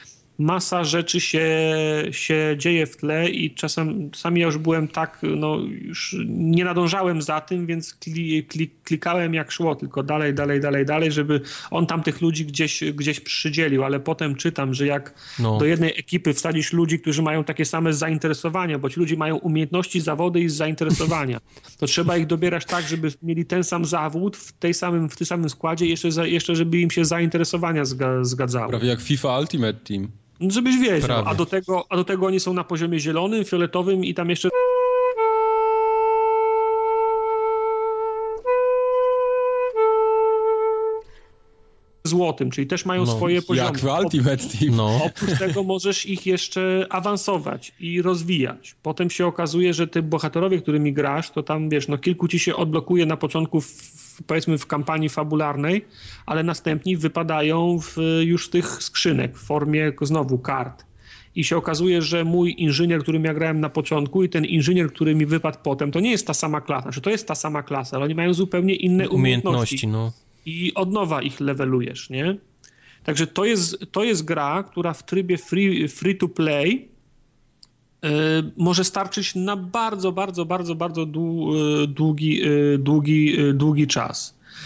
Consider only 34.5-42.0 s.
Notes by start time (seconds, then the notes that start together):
34.50 B4
35.14 A4
38.44 B4
39.72 A4